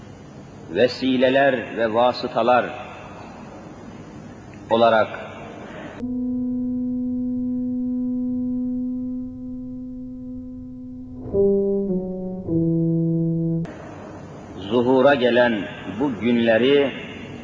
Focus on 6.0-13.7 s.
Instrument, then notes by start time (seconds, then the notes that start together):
tuba
6.00 B3
11.32 G3
11.87 F#3
12.47 E3